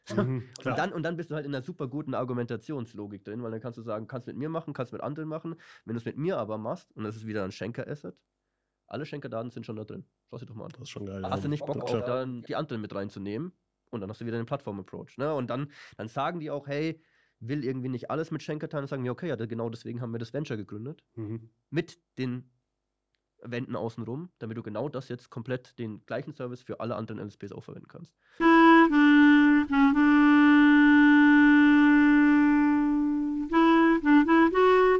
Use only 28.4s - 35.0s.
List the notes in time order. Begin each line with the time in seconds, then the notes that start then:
28.40 E4
28.89 D4
29.69 C#4
29.93 D4
33.49 E4
34.01 D4
34.25 E4
34.50 F#4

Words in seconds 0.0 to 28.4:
Mhm, und, dann, und dann bist du halt in einer super guten Argumentationslogik drin, weil dann kannst du sagen, kannst mit mir machen, kannst mit anderen machen. Wenn du es mit mir aber machst, und das ist wieder ein Schenker-Asset, alle Schenker-Daten sind schon da drin. Schau sie doch mal an. Das ist schon geil. Hast ja. du nicht Bock, auch dann die anderen mit reinzunehmen? Und dann hast du wieder den Plattform-Approach. Ne? Und dann, dann sagen die auch, hey, will irgendwie nicht alles mit Schenker teilen. Und sagen wir, okay, ja, genau deswegen haben wir das Venture gegründet. Mhm. Mit den Wänden außenrum, damit du genau das jetzt komplett den gleichen Service für alle anderen LSPs auch verwenden kannst.